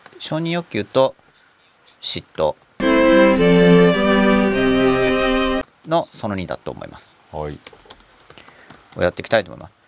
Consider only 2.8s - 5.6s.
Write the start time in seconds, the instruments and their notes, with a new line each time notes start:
2.80 cello A3, viola C4, violin E4 C5
3.11 cello G3
3.37 cello F3, violin A4 D5
3.93 cello G3, viola B3, violin G4
4.51 cello C3, viola C4, violin D#5
5.09 cello C4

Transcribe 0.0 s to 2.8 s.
承認欲求と嫉妬